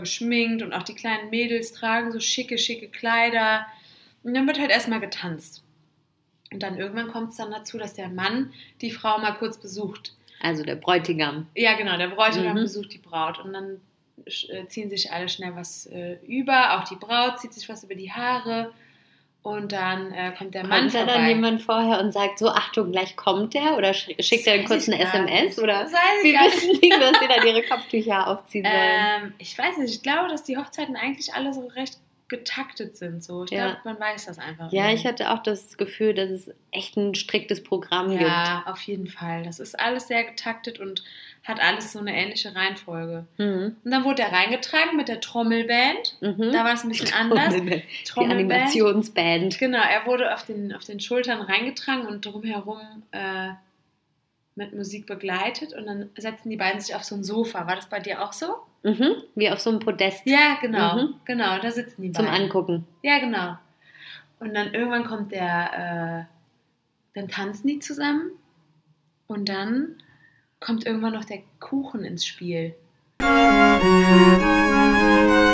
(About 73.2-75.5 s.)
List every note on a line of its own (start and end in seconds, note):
73.20 73.49 A#3
73.20 73.79 C#4
73.20 74.98 C#5
73.20 73.80 F5
73.49 73.78 G#3
73.80 74.39 F#3
73.80 74.08 F#4
73.80 74.38 A#5
74.08 74.37 F4
74.38 75.53 G#3
74.38 74.67 D#4
74.38 75.27 G#5
74.67 74.96 C#4
74.96 75.53 D#4
74.96 75.53 C5
75.27 75.53 F#5